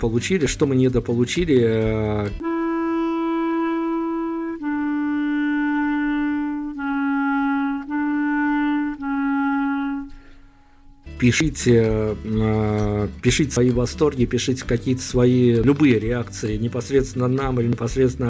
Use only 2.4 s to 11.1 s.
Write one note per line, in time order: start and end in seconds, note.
2.40 4.58 E4
4.59 6.74 D4
6.74 7.83 C#4
7.86 8.96 D4
8.97 10.06 C#4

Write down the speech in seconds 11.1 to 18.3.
пишите, э, пишите свои восторги, пишите какие-то свои любые реакции непосредственно нам или непосредственно